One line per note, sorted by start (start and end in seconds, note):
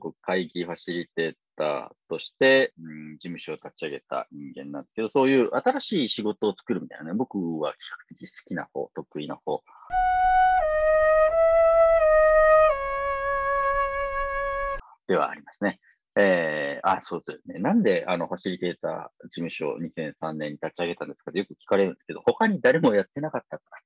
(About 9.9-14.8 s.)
9.90 10.59 F#5
10.59 11.29 D#5
11.29 11.99 E5
11.99 12.69 D#5
12.69 14.78 C#5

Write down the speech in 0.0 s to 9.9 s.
会議ファシリテーターとして、うん、事務所を立ち上げた人間なんですけど、そういう新しい仕事を作るみたいなね、僕は比較的好きな方、得意な方